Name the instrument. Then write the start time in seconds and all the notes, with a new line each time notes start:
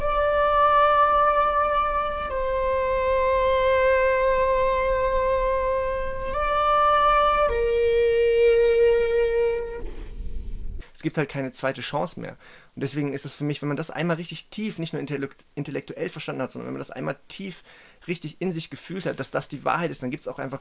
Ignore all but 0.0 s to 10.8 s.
viola
0.00 D5
2.30 C5
6.34 D5
7.48 A#4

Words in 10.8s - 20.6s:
Es gibt halt keine zweite Chance mehr. Und deswegen ist es für mich, wenn man das einmal richtig tief, nicht nur intellektuell verstanden hat, sondern wenn man das einmal tief richtig in sich gefühlt hat, dass das die Wahrheit ist, dann gibt es auch einfach